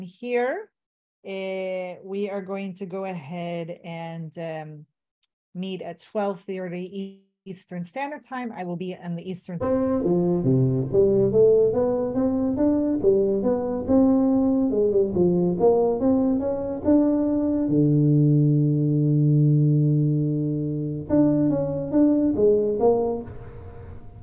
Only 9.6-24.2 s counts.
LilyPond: \new Staff \with { instrumentName = "tuba" } { \time 4/4 \tempo 4 = 141 c'4 f4 c4 g4 | a4 b4 c'4 d'4 | g4 b4 c'2 | gis8 g8 f4 ais4 c'4 |
cis'4 d'2 d4~ | d1~ | d2. d'4 | cis'4 d'4 gis4 ais4 | }